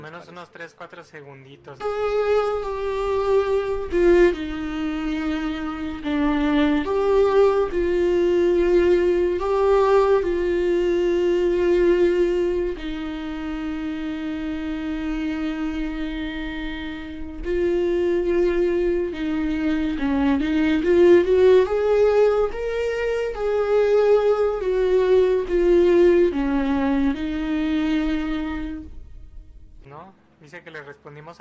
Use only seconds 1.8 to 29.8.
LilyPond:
\new Staff \with { instrumentName = "viola" } { \time 4/4 \tempo 4 = 71 gis'4 g'4. f'8 dis'4~ | dis'4 d'4 g'4 f'4~ | f'4 g'4 f'2~ | f'4 dis'2.~ |
dis'2~ dis'8 f'4.~ | f'8 dis'4 cis'8 dis'8 f'8 fis'8 gis'8~ | gis'8 ais'4 gis'4. fis'4 | f'4 cis'4 dis'2 | }